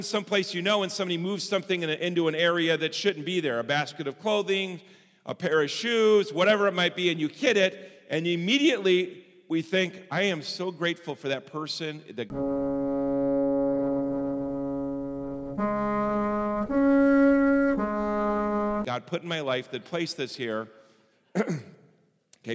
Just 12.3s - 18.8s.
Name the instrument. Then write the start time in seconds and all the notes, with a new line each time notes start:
bassoon
12.30 C#3
15.57 G#3
16.68 C#4
17.76 G#3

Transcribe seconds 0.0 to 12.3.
some place you know and somebody moves something in a, into an area that shouldn't be there a basket of clothing, a pair of shoes, whatever it might be, and you hit it, and immediately we think, I am so grateful for that person that